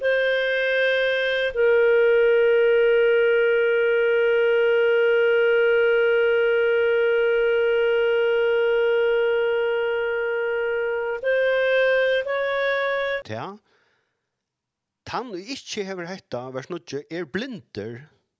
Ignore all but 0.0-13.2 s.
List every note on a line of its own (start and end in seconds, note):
0.00 1.53 C5
1.53 11.20 A#4
11.22 12.24 C5
12.24 13.22 C#5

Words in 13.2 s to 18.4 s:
til, han som ikke hever hetta, vers 9, er blinder,